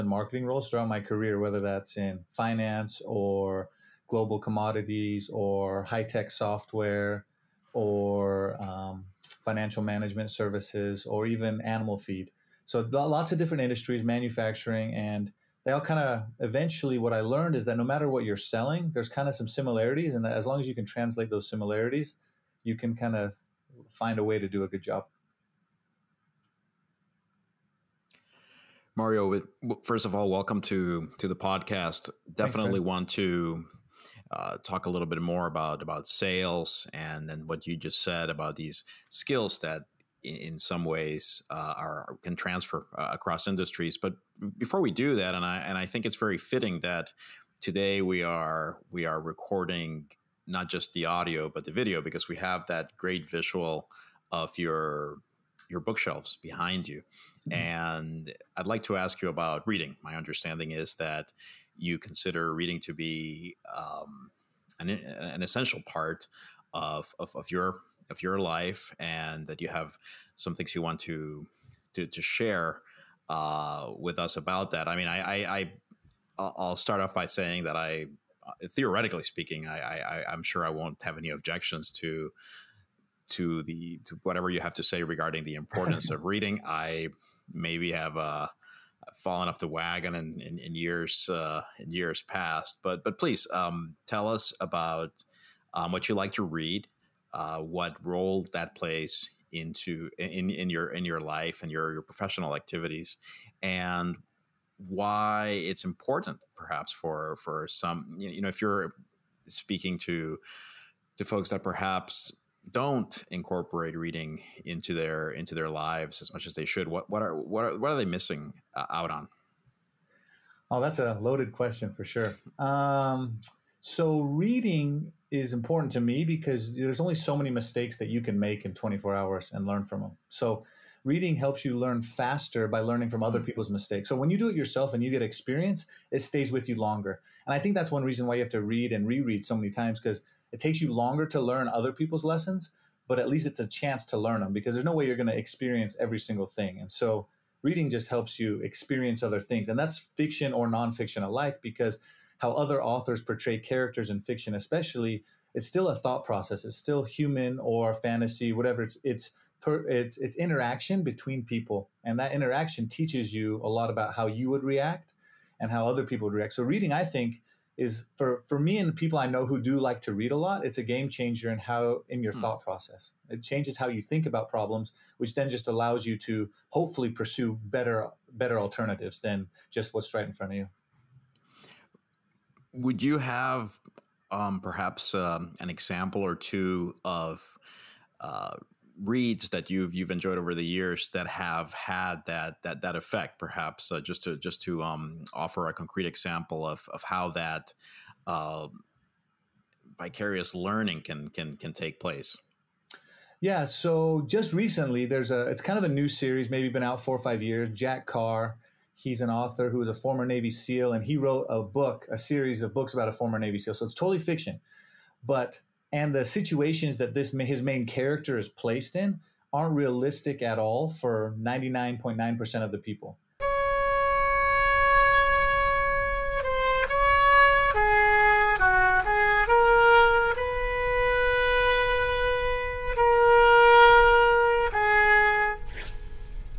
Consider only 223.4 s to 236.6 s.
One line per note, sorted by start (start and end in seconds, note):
223.40 226.43 C#5
226.43 226.86 C5
226.88 227.74 C#5
227.74 228.59 G#4
228.59 229.02 F#4
229.04 229.47 G#4
229.47 230.34 A#4
230.36 232.96 B4
232.96 234.70 A#4
234.72 235.59 G#4